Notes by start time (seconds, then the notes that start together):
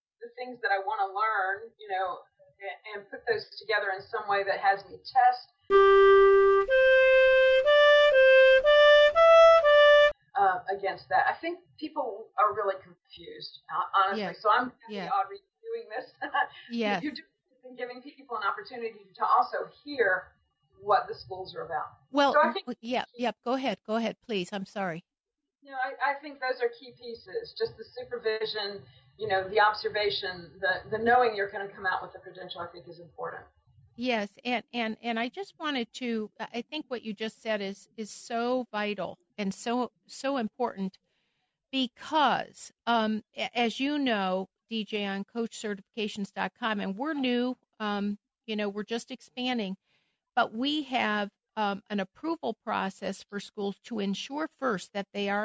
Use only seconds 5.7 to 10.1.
5.70 G4
6.68 C5
7.64 D5
8.11 C5
8.63 D5
9.14 E5
9.62 D5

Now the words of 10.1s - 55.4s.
uh, against that. I think people are really confused, honestly. So I'm yeah. Audrey doing this. yeah. You're doing, giving people an opportunity to also hear what the schools are about. Well, so think, yeah, yeah. Go ahead, go ahead, please. I'm sorry. You know, I, I think those are key pieces. Just the supervision, you know, the observation, the the knowing you're going to come out with a credential. I think is important. Yes, and and and I just wanted to. I think what you just said is is so vital and so so important because, um, as you know, DJ on CoachCertifications.com, and we're new. Um, you know, we're just expanding, but we have um, an approval process for schools to ensure first that they are